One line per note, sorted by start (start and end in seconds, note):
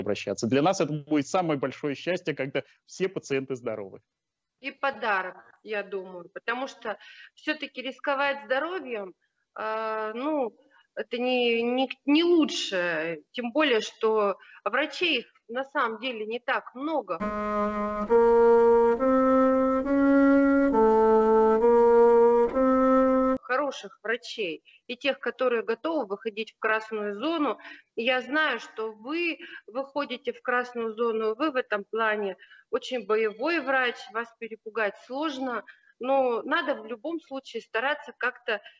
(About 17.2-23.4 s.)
17.20 18.06 G#3
18.08 18.96 A#3
18.98 19.83 C4
19.83 20.71 C#4
20.71 21.59 A3
21.59 22.47 A#3
22.53 23.37 C4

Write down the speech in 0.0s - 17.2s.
обращаться. Для нас это будет самое большое счастье, когда все пациенты здоровы. И подарок, я думаю, потому что все-таки рисковать здоровьем, э, ну, это не, не, не лучше, тем более, что врачей на самом деле не так много